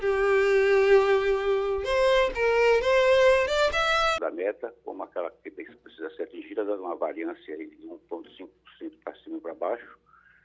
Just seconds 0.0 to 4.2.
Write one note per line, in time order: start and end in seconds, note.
0.00 1.84 G4
1.84 2.30 C5
2.35 2.81 A#4
2.81 3.47 C5
3.47 3.70 D5
3.72 4.18 E5